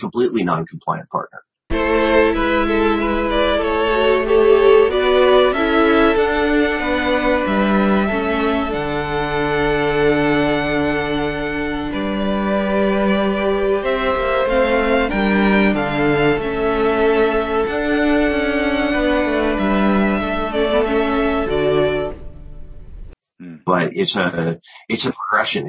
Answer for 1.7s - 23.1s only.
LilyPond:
<<
  \new Staff \with { instrumentName = "violin" } { \time 4/4 \tempo 4 = 94 c''4 e''4. d''8 cis''4 | a'4 d''4 e''4 fis''4~ | fis''4 e''2 fis''4~ | fis''1 |
d''2. e''4 | f''4 g''4 f''4 e''4~ | e''4 fis''2. | e''4. d''8 e''4 d''4 | }
  \new Staff \with { instrumentName = "violin" } { \time 4/4 a'4 b'8 a'8 b'4 a'4 | cis''4 b'4 a'2 | b'2 a'2~ | a'1 |
b'2. c''4~ | c''4 ais'4 a'2~ | a'2. b'4~ | b'4 a'2. | }
  \new Staff \with { instrumentName = "viola" } { \time 4/4 e'2.~ e'8 fis'8 | g'4 fis'4 e'4 d'4~ | d'2 cis'4 d'4~ | d'1~ |
d'4 g'2. | c'4 d'2 cis'4~ | cis'4 d'2.~ | d'4. cis'16 b16 cis'4 fis'4 | }
  \new Staff \with { instrumentName = "cello" } { \time 4/4 a4 gis2 a4~ | a4 b4 cis'4 d'4 | b4 g4 a4 d4~ | d1 |
g2. c'8 ais8 | a4 g4 d4 a4~ | a4 d'4 cis'4 b8 a8 | g4 a2 d4 | }
>>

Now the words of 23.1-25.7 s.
Mm. But it's a, it's a progression.